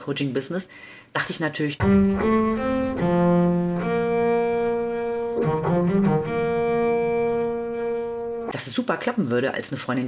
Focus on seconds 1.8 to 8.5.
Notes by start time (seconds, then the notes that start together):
1.80 G3
2.22 A3
2.57 C4
3.00 F3
3.82 A#3
5.44 D#3
5.68 F3
5.87 G3
6.05 D#3
6.25 A#3